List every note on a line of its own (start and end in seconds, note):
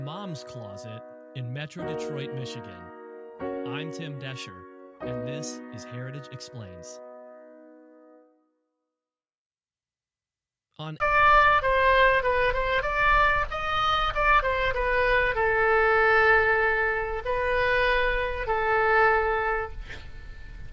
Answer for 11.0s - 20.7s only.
11.00 11.62 D5
11.62 12.22 C5
12.22 12.53 B4
12.53 12.82 C5
12.82 13.45 D5
13.50 14.13 D#5
14.14 14.42 D5
14.42 14.73 C5
14.74 15.35 B4
15.35 17.22 A4
17.24 18.46 B4
18.46 19.71 A4